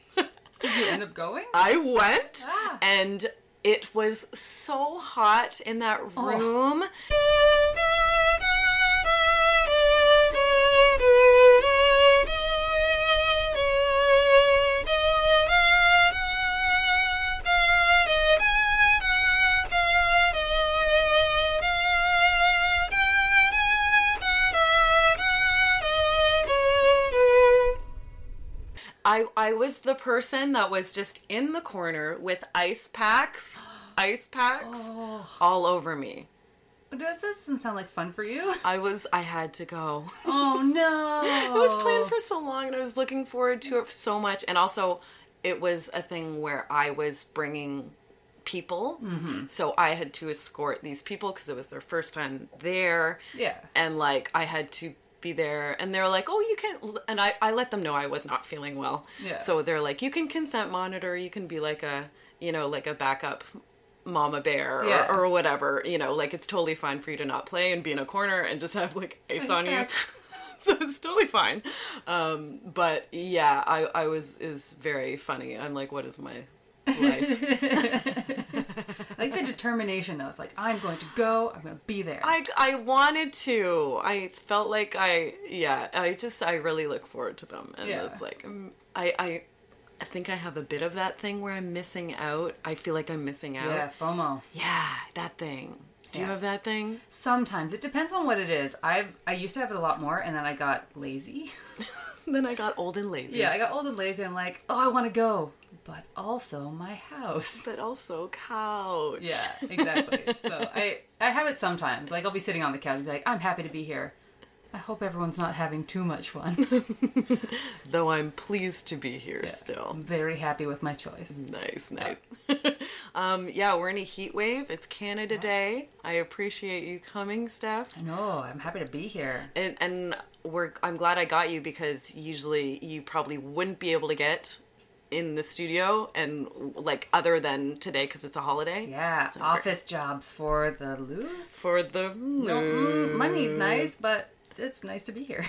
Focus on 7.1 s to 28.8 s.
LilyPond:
\new Staff \with { instrumentName = "violin" } { \time 4/4 \tempo 4 = 93 d''4 e''4 fis''4 e''4 | d''4 cis''4 b'4 cis''4 | dis''2 cis''2 | dis''4 f''4 fis''2 |
f''4 dis''8 gis''4 fis''4 f''8~ | f''8 dis''2 f''4.~ | f''8 g''4 gis''4 fis''8 e''4 | fis''4 dis''4 cis''4 b'4 | }